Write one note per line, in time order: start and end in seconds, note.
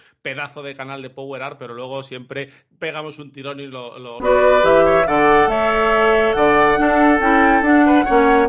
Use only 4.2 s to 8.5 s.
4.20 4.62 B3
4.20 4.61 F#4
4.20 4.85 B4
4.20 4.64 D5
4.61 5.05 E3
4.61 5.04 G4
4.61 5.07 E5
4.85 5.06 C#5
5.06 5.47 D3
5.06 6.75 A4
5.06 5.49 D5
5.06 5.49 F#5
5.47 6.32 A3
5.47 6.35 C#5
5.47 6.32 E5
6.32 6.78 D3
6.32 6.79 D5
6.32 7.18 F#5
6.75 7.18 D4
6.75 7.19 D4
6.75 7.85 A4
7.19 7.61 C#4
7.19 7.63 E4
7.19 7.63 G5
7.61 8.03 D4
7.61 8.05 D4
7.61 8.49 F#5
7.85 8.04 B4
8.04 8.49 A#3
8.04 8.49 C#4
8.04 8.47 C#5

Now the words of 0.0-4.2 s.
pedazo de canal de Power Art, pero luego siempre pegamos un tirón y lo, lo,